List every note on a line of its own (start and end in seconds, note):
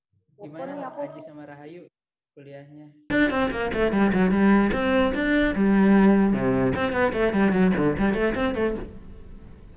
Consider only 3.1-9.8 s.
3.10 3.30 D4
3.30 3.50 C4
3.51 3.71 A#3
3.73 3.92 A3
3.92 4.12 G3
4.13 4.30 F#3
4.30 4.71 G3
4.73 5.13 C4
5.14 5.54 D4
5.55 6.33 G3
6.33 6.73 C3
6.75 6.92 C4
6.92 7.12 B3
7.12 7.33 A3
7.33 7.52 G3
7.52 7.72 F#3
7.76 7.97 D3
7.98 8.14 G3
8.14 8.34 A3
8.34 8.54 C4
8.55 8.75 A3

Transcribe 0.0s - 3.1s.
Gimana Aji sama Rahayu kuliahnya?